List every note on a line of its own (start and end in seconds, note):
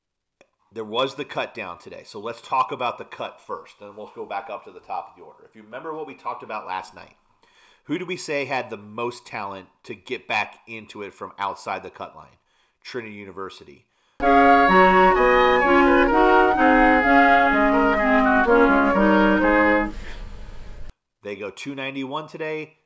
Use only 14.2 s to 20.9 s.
14.20 14.67 C#4
14.20 14.67 G#4
14.20 15.15 C#5
14.20 14.68 F5
14.67 15.15 F#3
14.67 15.62 F#4
14.67 15.15 A#5
15.15 15.63 B3
15.15 15.59 D#5
15.15 16.09 G#5
15.59 16.10 C#4
15.59 16.11 F4
15.59 15.83 C#5
15.86 16.06 B4
16.06 16.57 D#4
16.06 16.53 F#4
16.06 16.53 A#4
16.06 17.02 F#5
16.53 17.04 C4
16.53 17.00 D#4
16.59 17.72 G#4
17.02 17.98 C#4
17.02 17.51 C#4
17.02 17.49 F5
17.51 18.44 G#3
17.51 18.45 D#5
17.72 17.96 A#4
17.98 18.46 C4
17.98 18.21 G#4
18.24 18.47 F#4
18.44 18.68 A#3
18.44 18.95 C#4
18.44 18.93 F4
18.44 19.38 C#5
18.68 18.91 G#3
18.93 19.41 G3
18.93 19.90 D#4
18.93 19.40 A#4
19.38 19.89 G#3
19.38 19.89 G#4
19.38 19.85 C5